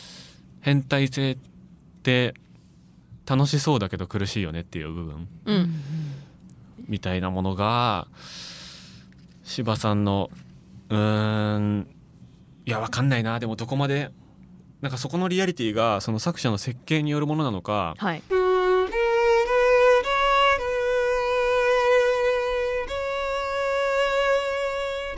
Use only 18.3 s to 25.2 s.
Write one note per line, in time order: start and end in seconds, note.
18.30 18.87 F#4
18.91 19.46 A#4
19.46 20.03 B4
20.03 20.58 C#5
20.58 22.86 B4
22.87 25.16 C#5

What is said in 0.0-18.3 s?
変態性って楽しそうだけど苦しいよねっていう部分。うん。みたいなものが柴さんのうーんいやわかんないな。でもどこまでなんかそこのリアリティがその作者の設計によるものなのかはい。